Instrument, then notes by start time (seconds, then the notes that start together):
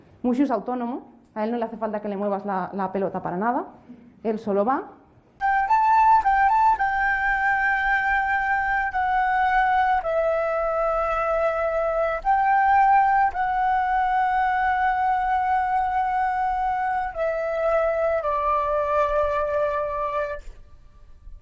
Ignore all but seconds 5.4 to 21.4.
flute
5.40 G5
5.68 A5
6.24 G5
6.49 A5
6.77 G5
8.92 F#5
10.03 E5
12.23 G5
13.33 F#5
17.13 E5
18.22 D5